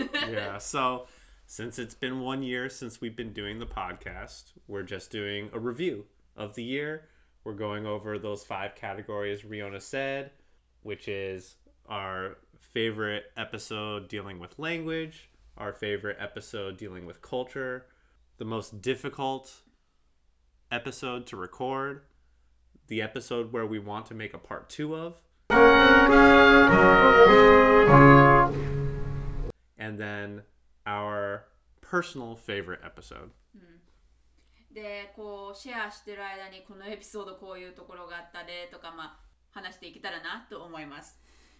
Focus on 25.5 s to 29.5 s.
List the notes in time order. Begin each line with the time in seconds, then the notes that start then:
25.50 A#3 C#4 A#4 F#5
25.78 C4
26.09 C#4 G#4 F5
26.68 F#3 A#4 D#5
26.99 C4
27.13 A#3
27.27 G#3 C4 G#4
27.86 C#3 F4 C#5